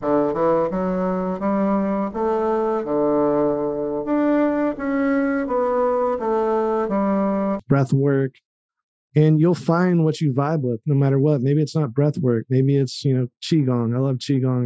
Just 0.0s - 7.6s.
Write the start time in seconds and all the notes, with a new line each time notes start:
0.01 D3
0.33 E3
0.70 F#3
1.39 G3
2.13 A3
2.84 D3
4.04 D4
4.77 C#4
5.47 B3
6.19 A3
6.88 G3